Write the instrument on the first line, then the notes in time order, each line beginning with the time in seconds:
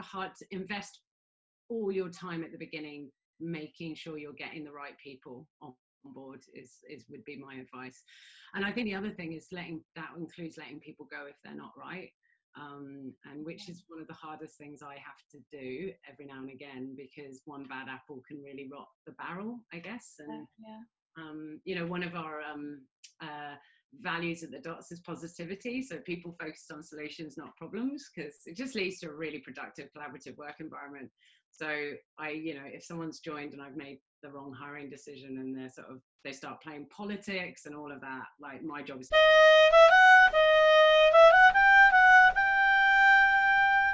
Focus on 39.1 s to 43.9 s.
clarinet
39.11 D#5
39.71 E5
39.90 F#5
40.32 D#5
41.12 E5
41.31 F#5
41.53 G5
41.91 F#5
42.35 G5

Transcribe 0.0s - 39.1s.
hard to invest all your time at the beginning making sure you're getting the right people on board is is would be my advice and i think the other thing is letting that includes letting people go if they're not right um, and which is one of the hardest things I have to do every now and again because one bad apple can really rot the barrel, I guess. And yeah. um, you know, one of our um, uh, values at the dots is positivity so people focused on solutions not problems because it just leads to a really productive collaborative work environment so i you know if someone's joined and i've made the wrong hiring decision and they're sort of they start playing politics and all of that like my job is